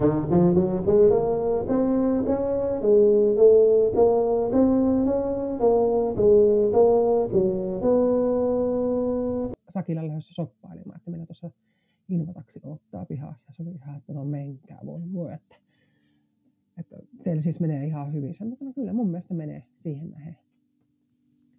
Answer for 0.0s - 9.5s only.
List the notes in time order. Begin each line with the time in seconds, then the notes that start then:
0.00 D#3
0.30 F3
0.54 F#3
0.86 G#3
1.10 A#3
1.68 C4
2.26 C#4
2.81 G#3
3.36 A3
3.95 A#3
4.52 C4
5.05 C#4
5.59 A#3
6.16 G#3
6.73 A#3
7.32 F#3
7.81 B3